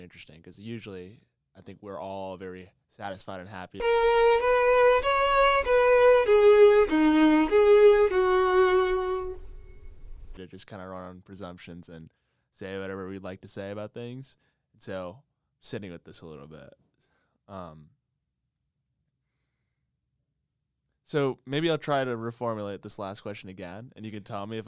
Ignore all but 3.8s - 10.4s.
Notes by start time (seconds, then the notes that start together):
3.80 A#4
4.40 B4
5.02 C#5
5.65 B4
6.25 G#4
6.89 D#4
7.49 G#4
8.10 F#4